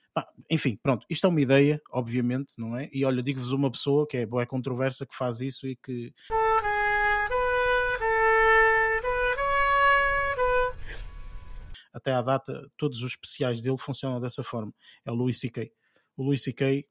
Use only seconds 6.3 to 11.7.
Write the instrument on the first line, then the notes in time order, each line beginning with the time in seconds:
oboe
6.30 A4
6.62 G#4
7.30 B4
8.00 A4
9.03 B4
9.36 C#5
10.36 B4